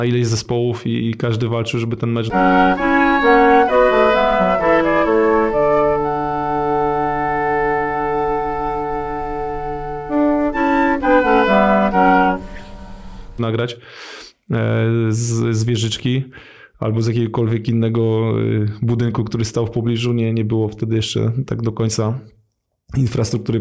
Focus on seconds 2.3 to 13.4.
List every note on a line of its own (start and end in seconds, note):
2.30 2.77 F#3
2.30 2.77 C#4
2.30 2.76 A#4
2.30 2.76 F#5
2.76 3.21 C#4
2.76 3.20 E4
2.76 3.66 C#5
2.76 3.23 G#5
3.20 3.67 A#3
3.20 3.66 C#4
3.20 3.69 F#5
3.66 3.90 B3
3.66 4.11 F#4
3.66 4.58 B4
3.66 4.14 D#5
3.90 4.13 A3
4.11 4.38 G#3
4.11 4.57 B3
4.11 4.83 E5
4.38 4.58 F#3
4.58 5.04 E3
4.58 5.51 E4
4.58 4.82 A4
4.83 5.05 G#4
4.83 5.05 D5
5.05 5.51 A3
5.05 11.00 A4
5.05 5.51 C#5
5.51 10.08 D3
5.51 10.53 D4
5.51 5.97 D5
5.97 10.52 F#5
10.08 10.53 D4
10.52 10.99 C#4
10.52 10.99 E4
10.52 10.98 A5
11.00 11.23 B3
11.00 11.23 D4
11.00 11.91 B4
11.00 11.21 G5
11.21 11.46 A3
11.21 11.46 C#4
11.21 11.44 F#5
11.46 11.92 G3
11.46 11.92 B3
11.46 11.90 E5
11.90 12.38 F#3
11.90 12.38 C#4
11.90 12.37 A#4
11.90 12.36 F#5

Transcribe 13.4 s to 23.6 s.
nagrać e, z, z wieżyczki albo z jakiegokolwiek innego e, budynku, który stał w pobliżu. Nie, nie było wtedy jeszcze tak do końca infrastruktury